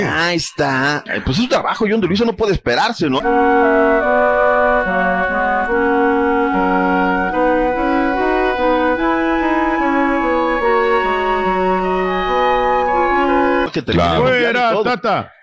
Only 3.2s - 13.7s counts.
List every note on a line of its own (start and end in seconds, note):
3.20 4.02 A#3
3.20 4.01 C#4
3.20 6.50 F#4
3.20 3.63 F#5
3.63 4.00 E5
4.00 4.83 B3
4.00 4.85 B3
4.00 4.82 D5
4.84 5.26 F#3
4.84 5.26 A#3
4.84 5.66 C#5
5.28 5.66 G#3
5.28 5.69 B3
5.66 6.48 A#3
5.66 7.28 C#4
5.66 8.97 F#5
6.52 7.32 F#3
6.52 7.32 A#4
7.28 7.74 B3
7.28 7.69 D#4
7.28 9.79 B4
7.72 8.17 C#4
7.72 8.12 E4
8.12 8.56 D#4
8.12 8.54 F#4
8.56 8.97 B3
8.56 8.95 D#4
8.95 10.59 E4
8.95 9.38 E4
8.95 10.61 G#5
9.40 9.79 D#4
9.79 10.20 C#4
9.79 11.82 C#5
10.20 10.59 B3
10.59 11.00 A#3
10.59 12.87 F#4
10.59 12.04 A#5
11.03 11.44 G#3
11.44 12.26 F#3
11.82 12.85 D#5
12.04 13.66 G#5
12.26 13.08 B3
12.86 13.66 F4
12.86 13.27 C#5
13.10 13.66 C#4
13.27 13.66 B4